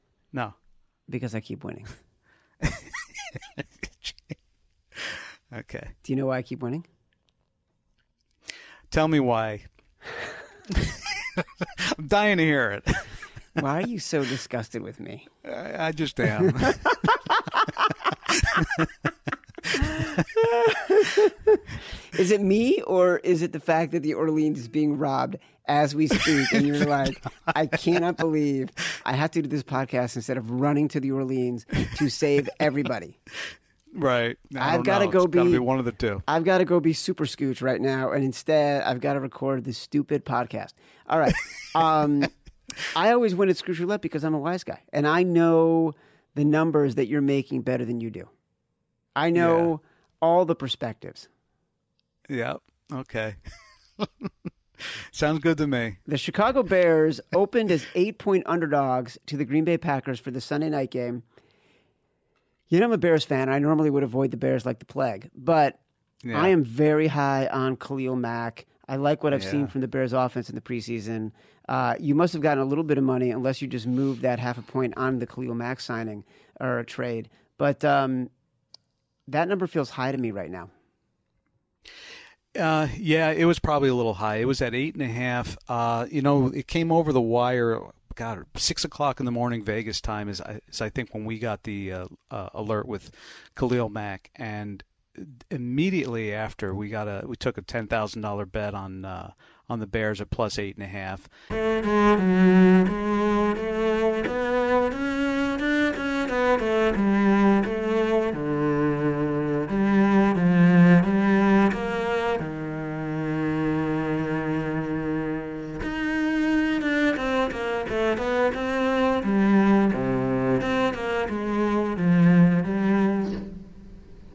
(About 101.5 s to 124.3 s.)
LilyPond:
\new Staff \with { instrumentName = "cello" } { \time 4/4 \tempo 4 = 88 a8 gis8 fis4 gis4 a4 | b4 cis'4 d'8 cis'8 b8 a8 | g4 a4 d2 | g4 f4 g4 ais4 |
dis1~ | dis4 dis'4. d'8 c'8 ais8 | a8 b8 c'4 g4 c4 | c'8 ais8 gis4 f4 g4 | }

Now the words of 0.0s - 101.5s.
No. Because I keep winning. Okay. Do you know why I keep winning? Tell me why. I'm dying to hear it. why are you so disgusted with me? I, I just am. is it me or is it the fact that the Orleans is being robbed as we speak? And you're like, I cannot believe I have to do this podcast instead of running to the Orleans to save everybody. Right. I have got to go be, be, one of the two. I've got to go be super scooch right now, and instead I've got to record this stupid podcast. All right. Um, I always win at Scooch Roulette because I'm a wise guy, and I know the numbers that you're making better than you do. I know yeah. all the perspectives. Yep. Okay. Sounds good to me. The Chicago Bears opened as eight point underdogs to the Green Bay Packers for the Sunday night game. You know, I'm a Bears fan. I normally would avoid the Bears like the plague, but yeah. I am very high on Khalil Mack. I like what I've yeah. seen from the Bears offense in the preseason. Uh, you must have gotten a little bit of money unless you just moved that half a point on the Khalil Mack signing or a trade. But um, that number feels high to me right now. Uh, yeah, it was probably a little high. It was at eight and a half. Uh, you know, it came over the wire God, six o'clock in the morning Vegas time is, is I think when we got the uh, uh, alert with Khalil Mack, and immediately after we got a we took a ten thousand dollar bet on uh, on the Bears at plus eight and a half,